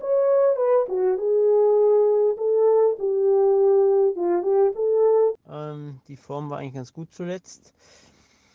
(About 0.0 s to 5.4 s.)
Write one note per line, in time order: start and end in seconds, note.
0.00 0.56 C#5
0.56 0.86 B4
0.88 1.17 F#4
1.17 2.36 G#4
2.37 2.96 A4
2.98 4.15 G4
4.15 4.42 F4
4.42 4.72 G4
4.75 5.34 A4